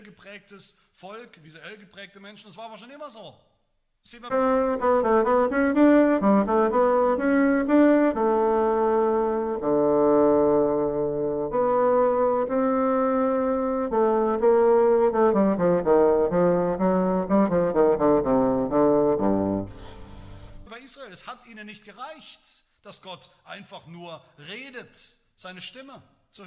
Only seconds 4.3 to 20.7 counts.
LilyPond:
\new Staff \with { instrumentName = "bassoon" } { \time 4/4 \tempo 4 = 125 c'4 b8 a8 b8 cis'8 d'4 | g8 a8 b4 cis'4 d'4 | a2. d4~ | d2. b4~ |
b4 c'2. | a4 ais4. a8 g8 f8 | dis4 f4 fis4 g8 f8 | dis8 d8 c4 d4 g,4 | }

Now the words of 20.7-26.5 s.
bei Israel. Es hat ihnen nicht gereicht, dass Gott einfach nur redet, seine Stimme zu